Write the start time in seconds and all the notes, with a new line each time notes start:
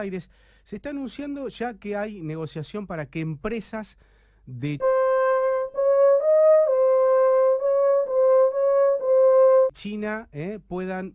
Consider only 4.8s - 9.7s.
4.80 C5
5.74 C#5
6.20 D#5
6.66 C5
7.59 C#5
8.06 C5
8.51 C#5
9.00 C5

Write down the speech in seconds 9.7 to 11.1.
China eh, puedan